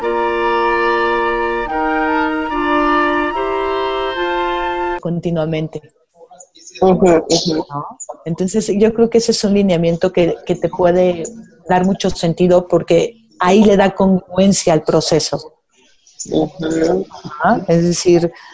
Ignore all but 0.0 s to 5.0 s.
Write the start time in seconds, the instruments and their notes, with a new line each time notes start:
0.00 bassoon A#3, clarinet F4, oboe D5, flute A#5
1.65 clarinet D#4, bassoon D#4, oboe A#4, flute G5
2.07 flute A5
2.28 flute A#5
2.49 bassoon D4, clarinet F4, oboe D5
3.31 bassoon E4, clarinet G4, oboe C5
4.14 clarinet F4, bassoon F4, flute A5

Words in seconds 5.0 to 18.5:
continuamente. Entonces yo creo que ese es un lineamiento que, que te puede dar mucho sentido porque ahí le da congruencia al proceso. Es decir,